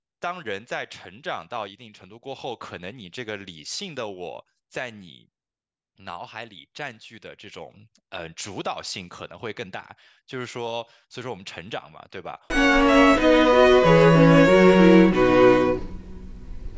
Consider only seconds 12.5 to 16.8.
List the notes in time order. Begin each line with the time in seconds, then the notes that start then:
12.50 A#3 C#4 F#5
12.56 C#5
12.87 E5
13.16 B3 D#4 B4 D#5
13.52 F#4
13.83 E3 G#4 C#5
14.14 C#4
14.44 F#3 F#4 A#4
14.79 E4
15.11 B2 D#4 F#4 B4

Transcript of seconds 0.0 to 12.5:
当人在成长到一定程度过后，可能你这个理性的我在你。脑海里占据的这种呃主导性可能会更大，就是说，所以说我们成长嘛，对吧？